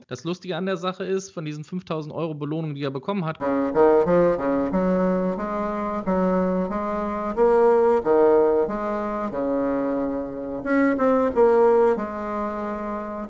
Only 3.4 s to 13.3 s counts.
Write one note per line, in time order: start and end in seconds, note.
3.40 3.71 C#3
3.74 4.05 D#3
4.05 4.37 F3
4.37 4.70 C#3
4.71 5.37 F#3
5.37 6.03 G#3
6.05 6.69 F#3
6.69 7.35 G#3
7.35 8.01 A#3
8.03 8.67 D#3
8.67 9.30 G#3
9.30 10.62 C#3
10.63 10.96 C#4
10.97 11.30 C4
11.35 11.96 A#3
11.96 13.28 G#3